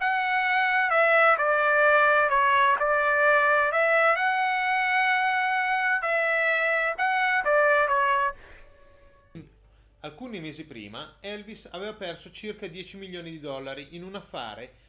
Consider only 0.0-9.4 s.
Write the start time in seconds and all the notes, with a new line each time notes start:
0.00 F#5
0.90 E5
1.37 D5
2.29 C#5
2.79 D5
3.71 E5
4.15 F#5
6.01 E5
6.97 F#5
7.44 D5
7.88 C#5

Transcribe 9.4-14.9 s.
indietro. Alcuni mesi prima Elvis aveva perso circa 10 milioni di dollari in un affare